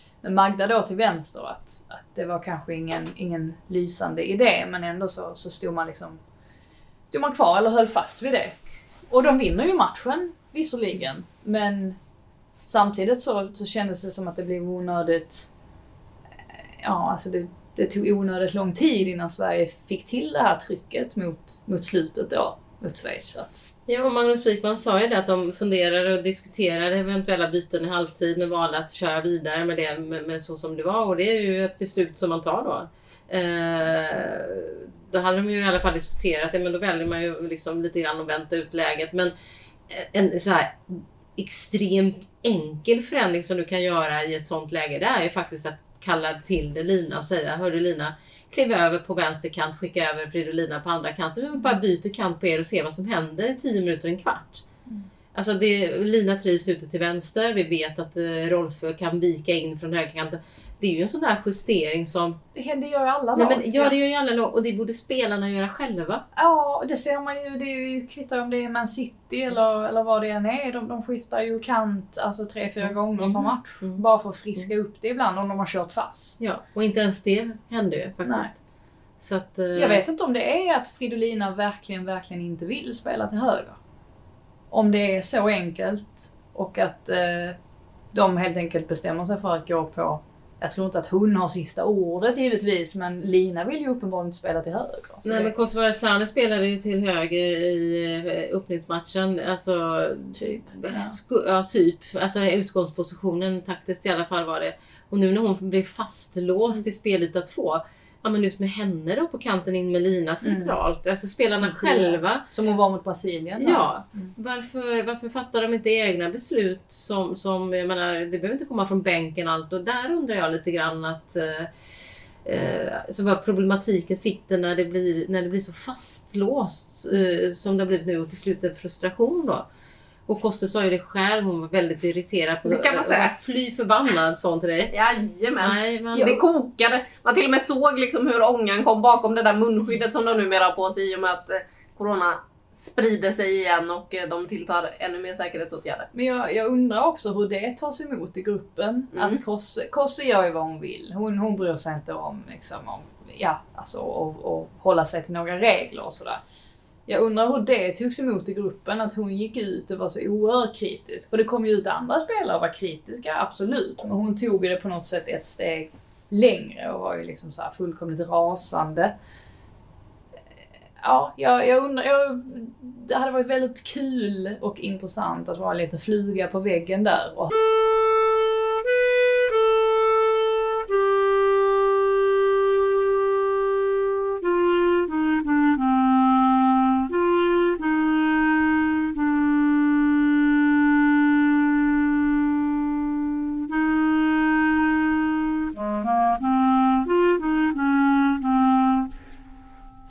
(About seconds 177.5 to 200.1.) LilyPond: \new Staff \with { instrumentName = "clarinet" } { \time 4/4 \tempo 4 = 89 a'2 b'4 a'4~ | a'4 g'2.~ | g'2~ g'16 f'4 dis'8 d'16~ | d'16 c'2 f'4 dis'8.~ |
dis'4~ dis'16 d'2~ d'8.~ | d'1 | dis'2. gis8 ais8 | c'4 f'8 dis'8 cis'4 c'4 | }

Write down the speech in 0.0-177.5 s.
med Magda då till vänster, att, att det var kanske ingen, ingen lysande idé men ändå så, så stod man liksom stod man kvar eller höll fast vid det. Och de vinner ju matchen visserligen, men samtidigt så, så kändes det som att det blev onödigt eh, Ja, alltså det, det tog onödigt lång tid innan Sverige fick till det här trycket mot, mot slutet då, mot Schweiz. Att... Ja, och Magnus Wikman sa ju det att de funderar och diskuterar eventuella byten i halvtid men valde att köra vidare med det med, med, så som det var och det är ju ett beslut som man tar då. Eh, då hade de ju i alla fall diskuterat det men då väljer man ju liksom lite grann att vänta ut läget. Men en så här extremt enkel förändring som du kan göra i ett sånt läge det är ju faktiskt att kalla till dig Lina och säga Hörru Lina, kliv över på vänster kant, skicka över Fridolina på andra kanten. Vi bara byter kant på er och ser vad som händer i 10 minuter, en kvart. Mm. Alltså det, Lina trivs ute till vänster. Vi vet att eh, Rolfö kan vika in från högerkanten det är ju en sån där justering som... Det, gör alla lag. Nej, men, ja, det gör ju alla lag och det borde spelarna göra själva. Ja, det ser man ju. Det är ju kvittar om det är Man City eller, eller vad det än är. De, de skiftar ju kant alltså tre, fyra mm. gånger mm. per match. Mm. Bara för att friska upp det ibland om de har kört fast. Ja, och inte ens det händer ju faktiskt. Nej. Så att, uh... Jag vet inte om det är att Fridolina verkligen, verkligen inte vill spela till höger. Om det är så enkelt och att uh, de helt enkelt bestämmer sig för att gå på jag tror inte att hon har sista ordet givetvis, men Lina vill ju uppenbarligen spela till höger. Nej, det... men Kosovare Sane spelade ju till höger i eh, öppningsmatchen. Alltså, typ. Ja. ja, typ. Alltså utgångspositionen taktiskt i alla fall var det. Och nu när hon blir fastlåst mm. i spelyta två ja men ut med henne då på kanten in med Lina mm. centralt. Mm. Alltså spelarna som själva. Som hon var mot Brasilien. Ja. Mm. Varför, varför fattar de inte egna beslut som, som, jag menar, det behöver inte komma från bänken allt och där undrar jag lite grann att eh, eh, så vad problematiken sitter när det blir, när det blir så fastlåst eh, som det har blivit nu och till slut en frustration då. Och Kosse sa ju det själv, hon var väldigt irriterad. På, det kan man säga. Fly förbannad sa hon till dig. Jajamän. Nej, men... Det kokade. Man till och med såg liksom hur ångan kom bakom det där munskyddet som de numera har på sig i och med att eh, Corona sprider sig igen och eh, de tilltar ännu mer säkerhetsåtgärder. Men jag, jag undrar också hur det tas emot i gruppen. Mm. Att Kosse, Kosse gör ju vad hon vill. Hon, hon bryr sig inte om, liksom, om ja, alltså, och, och hålla sig till några regler och sådär. Jag undrar hur det togs emot i gruppen, att hon gick ut och var så oerhört kritisk. För det kom ju ut andra spelare och var kritiska, absolut. Men hon tog det på något sätt ett steg längre och var ju liksom så fullkomligt rasande ja, jag, jag undrar, jag, det hade varit väldigt kul och intressant att vara lite fluga på väggen där och